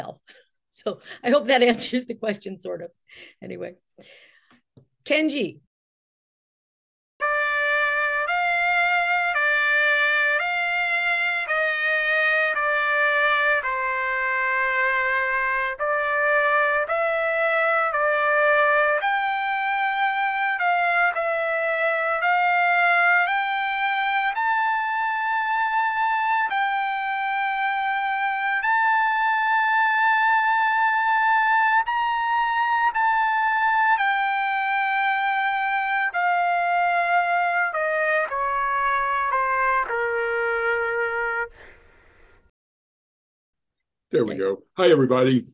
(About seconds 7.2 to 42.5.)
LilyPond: \new Staff \with { instrumentName = "trumpet" } { \time 4/4 \tempo 4 = 56 d''4 f''4 d''4 f''4 | dis''4 d''4 c''2 | d''4 e''4 d''4 g''4~ | g''8 f''8 e''4 f''4 g''4 |
a''2 g''2 | a''2. ais''4 | a''4 g''2 f''4~ | f''8 dis''8 cis''4 c''8 ais'4. | }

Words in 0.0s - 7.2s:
self. So i hope that answers the question sort of. Anyway kenji.